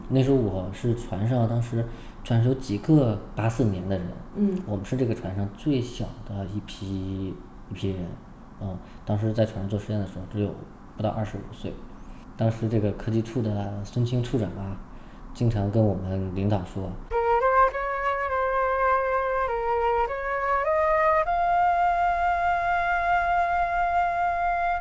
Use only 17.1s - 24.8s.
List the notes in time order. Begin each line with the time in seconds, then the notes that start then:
17.11 A#4
17.40 C5
17.72 C#5
18.29 C5
19.47 A#4
20.07 C#5
20.64 D#5
21.25 F5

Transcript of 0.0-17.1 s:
那时候我是船上当时船上有几个八四年的人，嗯。我们是这个船上最小的一批一批人，嗯，当时在船上做实验的时候只有不到二十五岁。当时这个科技处的孙清处长啊，经常跟我们领导说，